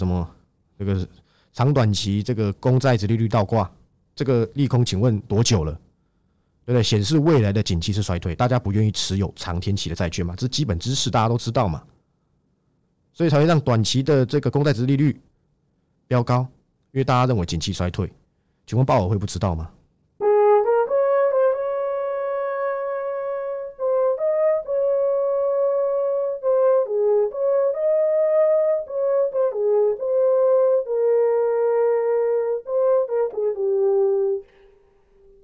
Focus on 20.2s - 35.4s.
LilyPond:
\new Staff \with { instrumentName = "horn" } { \time 4/4 \tempo 4 = 135 gis'4 ais'8 cis''4 c''8 cis''4~ | cis''1 | c''4 dis''4 cis''2~ | cis''2 c''4 gis'4 |
cis''4 dis''2~ dis''8 cis''8~ | cis''8 c''8 gis'4 c''2 | ais'1 | c''4 ais'8 gis'8 g'2 | }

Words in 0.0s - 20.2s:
什么这个长短期这个公债值利率倒挂，这个利空，请问多久了？对不对？显示未来的景气是衰退，大家不愿意持有长天期的债券嘛？这是基本知识，大家都知道嘛。所以才会让短期的这个公债值利率飙高，因为大家认为景气衰退。请问鲍尔会不知道吗？